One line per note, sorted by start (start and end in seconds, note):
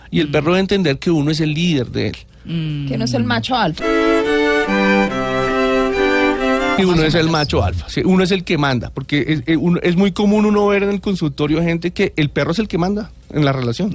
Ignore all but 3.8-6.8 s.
3.80 4.23 C#4
3.80 4.24 E4
3.80 4.67 A4
3.80 4.23 E5
4.24 5.07 D4
4.24 4.66 D4
4.24 4.67 F#5
4.66 5.06 G3
4.66 5.10 B4
4.66 5.09 G5
5.06 5.49 C3
5.06 5.92 C4
5.06 6.78 G4
5.06 5.92 E5
5.50 5.92 C4
5.92 6.35 B3
5.92 6.37 D4
5.92 6.34 G5
6.37 6.58 C4
6.37 6.78 C4
6.37 6.59 E5
6.59 6.78 D4
6.59 6.78 F5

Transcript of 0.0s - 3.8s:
Y el perro debe entender que uno es el líder de él Que no es el macho alfa.